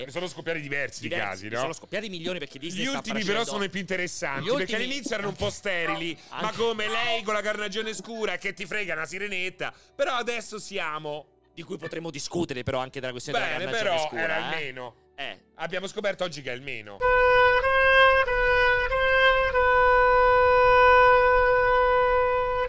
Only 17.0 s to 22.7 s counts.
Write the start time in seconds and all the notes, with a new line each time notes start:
17.00 B4
17.62 C5
18.26 B4
18.89 C5
19.53 B4